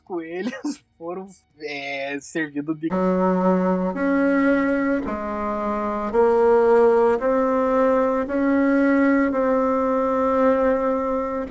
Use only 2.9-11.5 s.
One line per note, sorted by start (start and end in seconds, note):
2.90 3.94 F#3
3.94 5.01 C#4
5.06 6.11 G#3
6.11 7.19 A#3
7.19 8.26 C4
8.27 9.31 C#4
9.31 11.46 C4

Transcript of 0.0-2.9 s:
coelhos foram é, servidos de